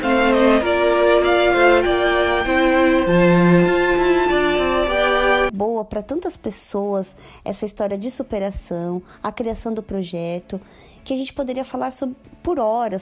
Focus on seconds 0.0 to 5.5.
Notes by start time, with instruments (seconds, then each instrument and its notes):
0.00 cello A3, viola C4, violin C5 F5
0.33 violin D#5
0.60 cello A#3, viola F4, violin A#4 D5
1.22 violin D5 F5
1.53 cello A3, violin C5
1.81 cello A#3, violin D5 G5
2.45 cello C4, viola E4, violin C5
3.06 cello F3, viola F4, violin A5
3.65 cello F4
3.97 cello E4
4.28 cello D4, violin D5
4.58 cello C4
4.87 cello B3, viola G4, violin G5